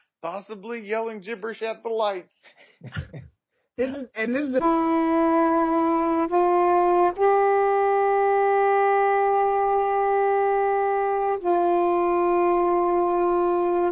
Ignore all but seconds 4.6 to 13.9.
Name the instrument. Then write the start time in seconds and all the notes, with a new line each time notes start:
saxophone
4.60 E4
6.27 F4
7.15 G4
11.39 F4